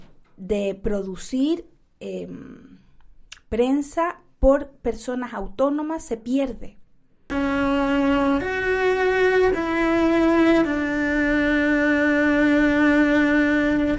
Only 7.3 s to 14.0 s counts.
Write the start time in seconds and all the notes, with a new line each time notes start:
7.30 C#4
8.40 F#4
9.54 E4
10.64 D4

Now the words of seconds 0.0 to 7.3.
de producir em, prensa por personas autónomas se pierde.